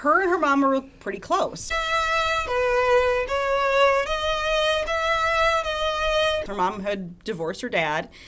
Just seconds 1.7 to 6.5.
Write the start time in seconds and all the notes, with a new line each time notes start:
1.70 E5
2.47 B4
3.28 C#5
4.05 D#5
4.86 E5
5.63 D#5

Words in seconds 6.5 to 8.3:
Her mom had divorced her dad,